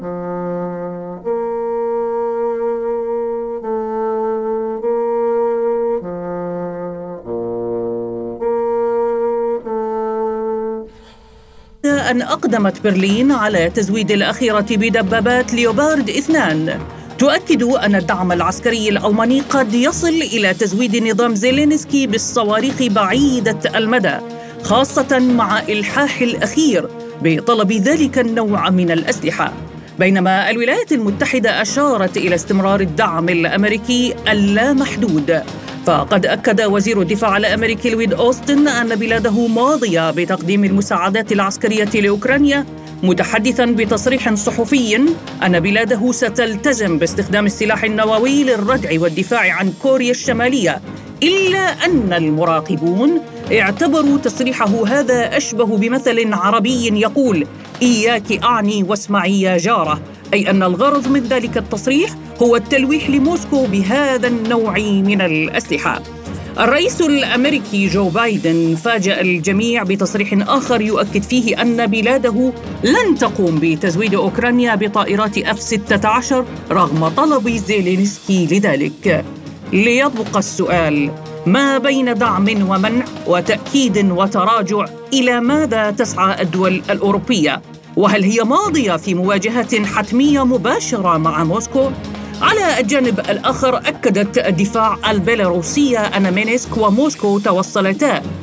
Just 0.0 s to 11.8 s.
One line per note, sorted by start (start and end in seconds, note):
0.00 1.20 F3
1.23 3.61 A#3
3.61 4.80 A3
4.80 6.00 A#3
6.01 7.21 F3
7.24 8.39 A#2
8.39 9.59 A#3
9.63 10.83 A3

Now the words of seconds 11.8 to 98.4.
أن أقدمت برلين على تزويد الأخيرة بدبابات ليوبارد اثنان تؤكد أن الدعم العسكري الألماني قد يصل إلى تزويد نظام زيلينسكي بالصواريخ بعيدة المدى خاصة مع إلحاح الأخير بطلب ذلك النوع من الأسلحة. بينما الولايات المتحدة أشارت إلى استمرار الدعم الأمريكي اللامحدود. فقد أكد وزير الدفاع الأمريكي لويد أوستن أن بلاده ماضية بتقديم المساعدات العسكرية لأوكرانيا متحدثا بتصريح صحفي أن بلاده ستلتزم باستخدام السلاح النووي للردع والدفاع عن كوريا الشمالية إلا أن المراقبون اعتبروا تصريحه هذا أشبه بمثل عربي يقول إياك أعني واسمعي يا جارة أي أن الغرض من ذلك التصريح هو التلويح لموسكو بهذا النوع من الأسلحة الرئيس الأمريكي جو بايدن فاجأ الجميع بتصريح آخر يؤكد فيه أن بلاده لن تقوم بتزويد أوكرانيا بطائرات F 16 رغم طلب زيلينسكي لذلك. ليبقى السؤال ما بين دعم ومنع وتأكيد وتراجع إلى ماذا تسعى الدول الأوروبية؟ وهل هي ماضية في مواجهة حتمية مباشرة مع موسكو؟ على الجانب الآخر أكدت الدفاع البيلاروسية أن مينسك وموسكو توصلتا